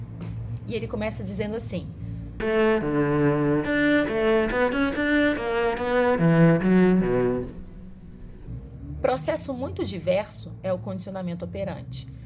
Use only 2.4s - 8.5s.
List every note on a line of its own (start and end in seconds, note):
2.40 2.81 A3
2.81 3.64 D3
3.64 4.06 D4
4.08 4.50 A3
4.51 4.72 B3
4.72 4.93 C#4
4.95 5.36 D4
5.36 5.77 A#3
5.77 6.18 B3
6.18 6.60 E3
6.61 7.01 F#3
7.01 7.43 B2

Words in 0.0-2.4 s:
E ele começa dizendo assim: